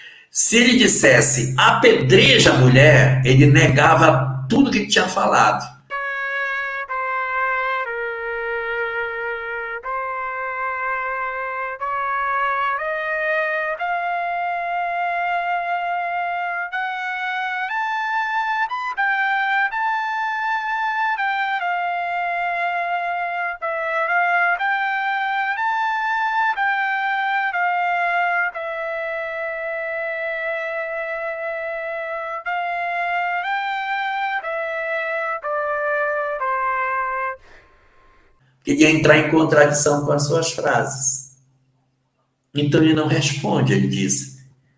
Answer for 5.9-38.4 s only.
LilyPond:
\new Staff \with { instrumentName = "trumpet" } { \time 4/4 \tempo 4 = 61 cis''4 c''4 ais'2 | c''2 cis''4 dis''4 | f''2. fis''4 | a''4 b''16 g''8. a''4. g''8 |
f''2 e''8 f''8 g''4 | a''4 g''4 f''4 e''4~ | e''2. f''4 | g''4 e''4 d''4 c''4 | }